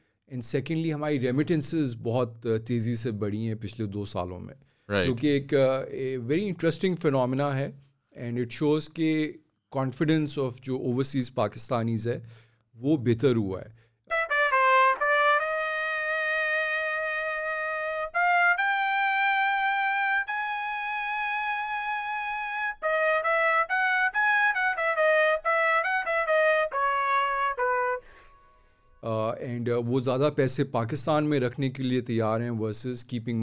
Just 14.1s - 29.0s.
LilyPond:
\new Staff \with { instrumentName = "trumpet" } { \time 4/4 \tempo 4 = 138 e''8 d''8 c''4 d''4 dis''4~ | dis''1~ | dis''4~ dis''16 f''4 g''4.~ g''16~ | g''2~ g''16 gis''4.~ gis''16~ |
gis''1 | dis''4 e''4 fis''4 gis''4 | fis''8 e''8 dis''4 e''4 fis''8 e''8 | dis''4 cis''2 b'4 | }